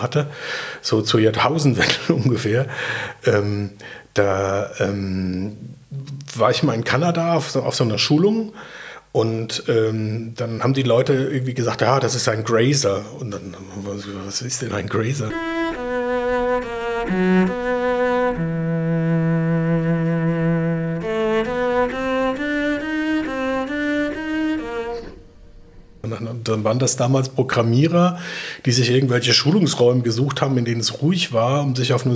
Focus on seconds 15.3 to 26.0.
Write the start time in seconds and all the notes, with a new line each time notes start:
15.30 E4
15.75 B3
16.62 A#3
17.09 F#3
17.47 B3
18.36 E3
21.01 A3
21.45 B3
21.92 C4
22.37 D4
22.80 D#4
23.26 C4
23.67 D4
24.14 D#4
24.58 A#3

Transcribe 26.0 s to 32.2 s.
Und dann, dann waren das damals Programmierer, die sich irgendwelche Schulungsräume gesucht haben, in denen es ruhig war, um sich auf einem